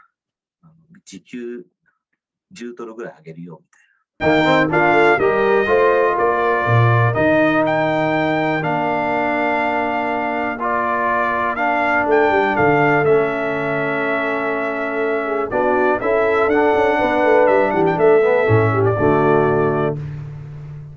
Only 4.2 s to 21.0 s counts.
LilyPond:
<<
  \new Staff \with { instrumentName = "trumpet" } { \time 4/4 \tempo 4 = 122 g''4 f''4 dis''2 | d''2 dis''4 g''4~ | g''4 f''2.~ | f''4 d''2 f''4 |
g''4 f''4 e''2~ | e''2. d''4 | e''4 fis''2 e''8 fis''16 g''16 | e''4.~ e''16 d''2~ d''16 | }
  \new Staff \with { instrumentName = "horn" } { \time 4/4 dis'4 f'4 ais'4 c''4 | ais'1~ | ais'1~ | ais'1~ |
ais'4 a'2.~ | a'2~ a'8 gis'8 fis'4 | a'2 b'4. g'8 | a'4. g'8 fis'2 | }
  \new Staff \with { instrumentName = "trombone" } { \time 4/4 ais8 c'8 d'4 g'4 f'4~ | f'2 dis'2~ | dis'4 d'2.~ | d'4 f'2 d'4~ |
d'2 cis'2~ | cis'2. d'4 | e'4 d'2.~ | d'8 b8 cis'4 a2 | }
  \new Staff \with { instrumentName = "tuba" } { \time 4/4 dis4 ais8 a8 g4 a4 | ais4 ais,4 dis2~ | dis4 ais2.~ | ais1 |
a8 g8 d4 a2~ | a2. b4 | cis'4 d'8 cis'8 b8 a8 g8 e8 | a4 a,4 d2 | }
>>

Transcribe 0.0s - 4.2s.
あの時給 10ドルぐらいあげるよみたいな